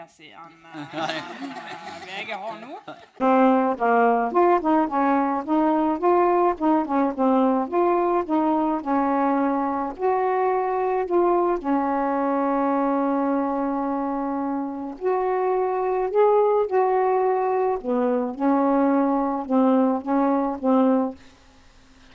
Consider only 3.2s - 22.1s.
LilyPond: \new Staff \with { instrumentName = "saxophone" } { \time 4/4 \tempo 4 = 107 c'4 ais4 f'8 dis'8 cis'4 | dis'4 f'4 dis'8 cis'8 c'4 | f'4 dis'4 cis'2 | fis'2 f'4 cis'4~ |
cis'1~ | cis'4 fis'2 gis'4 | fis'2 b4 cis'4~ | cis'4 c'4 cis'4 c'4 | }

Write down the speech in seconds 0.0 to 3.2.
jeg si, enn eh, VG har nå.